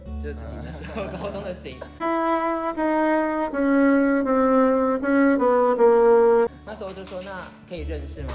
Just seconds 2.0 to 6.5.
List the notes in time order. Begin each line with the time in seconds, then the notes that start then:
2.00 E4
2.75 D#4
3.51 C#4
4.24 C4
5.02 C#4
5.38 B3
5.77 A#3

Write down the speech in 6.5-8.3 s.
那时候就说那可以认识吗？